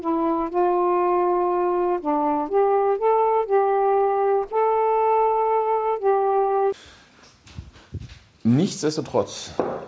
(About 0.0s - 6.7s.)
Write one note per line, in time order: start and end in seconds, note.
0.00 0.49 E4
0.49 1.99 F4
2.00 2.48 D4
2.48 2.97 G4
2.97 3.45 A4
3.45 4.45 G4
4.50 5.98 A4
5.98 6.72 G4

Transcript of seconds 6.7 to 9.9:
Nichtsdestotrotz